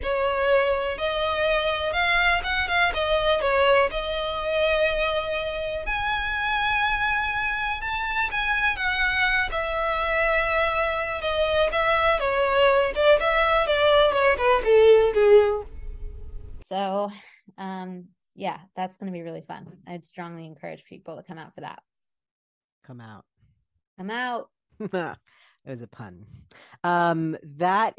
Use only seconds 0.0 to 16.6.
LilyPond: \new Staff \with { instrumentName = "violin" } { \time 4/4 \tempo 4 = 123 cis''2 dis''2 | f''4 fis''8 f''8 dis''4 cis''4 | dis''1 | gis''1 |
a''4 gis''4 fis''4. e''8~ | e''2. dis''4 | e''4 cis''4. d''8 e''4 | d''4 cis''8 b'8 a'4 gis'4 | }